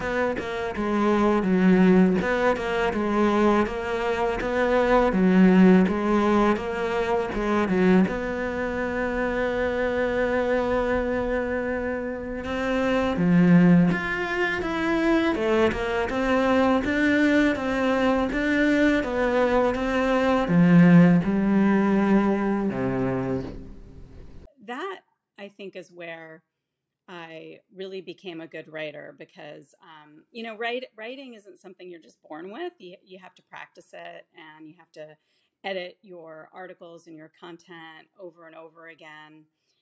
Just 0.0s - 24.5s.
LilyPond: \new Staff \with { instrumentName = "cello" } { \time 4/4 \tempo 4 = 82 b8 ais8 gis4 fis4 b8 ais8 | gis4 ais4 b4 fis4 | gis4 ais4 gis8 fis8 b4~ | b1~ |
b4 c'4 f4 f'4 | e'4 a8 ais8 c'4 d'4 | c'4 d'4 b4 c'4 | f4 g2 c4 | }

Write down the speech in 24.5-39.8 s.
that, I think, is where I really became a good writer because, um, you know, write, writing isn't something you're just born with. You, you have to practice it and you have to edit your articles and your content over and over again.